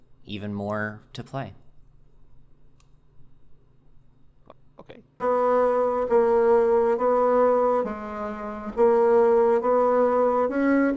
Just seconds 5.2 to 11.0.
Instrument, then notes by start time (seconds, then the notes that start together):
bassoon
5.20 B3
6.09 A#3
6.97 B3
7.84 G#3
8.76 A#3
9.61 B3
10.49 C#4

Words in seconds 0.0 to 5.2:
even more to play. Okay,